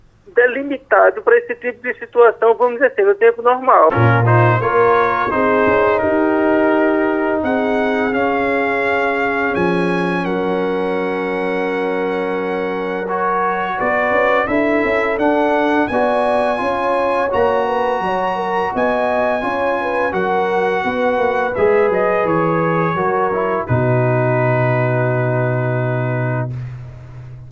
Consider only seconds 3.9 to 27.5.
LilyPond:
<<
  \new Staff \with { instrumentName = "trumpet" } { \time 4/4 \tempo 4 = 85 ais'8 c''8 cis''4 c''4 ais'4~ | ais'4 fis''4 f''2 | gis''4 fis''2.~ | fis''4 cis''4 d''4 e''4 |
fis''4 gis''2 ais''4~ | ais''4 gis''2 fis''4~ | fis''4 e''8 dis''8 cis''2 | b'1 | }
  \new Staff \with { instrumentName = "horn" } { \time 4/4 f'4 ais'4 gis'4 g'4~ | g'4 gis'2.~ | gis'4 ais'2.~ | ais'2 b'4 a'4~ |
a'4 d''4 cis''4. b'8 | cis''8 ais'8 dis''4 cis''8 b'8 ais'4 | b'2. ais'4 | fis'1 | }
  \new Staff \with { instrumentName = "trombone" } { \time 4/4 cis'8 dis'8 f'4 dis'2~ | dis'2 cis'2~ | cis'1~ | cis'4 fis'2 e'4 |
d'4 fis'4 f'4 fis'4~ | fis'2 f'4 fis'4~ | fis'4 gis'2 fis'8 e'8 | dis'1 | }
  \new Staff \with { instrumentName = "tuba" } { \time 4/4 ais,4 ais4 c'8 cis'8 dis'4~ | dis'4 c'4 cis'2 | f4 fis2.~ | fis2 b8 cis'8 d'8 cis'8 |
d'4 b4 cis'4 ais4 | fis4 b4 cis'4 fis4 | b8 ais8 gis8 fis8 e4 fis4 | b,1 | }
>>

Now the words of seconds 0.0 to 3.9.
delimitado para esse tipo de situação, vamos dizer assim, no tempo normal.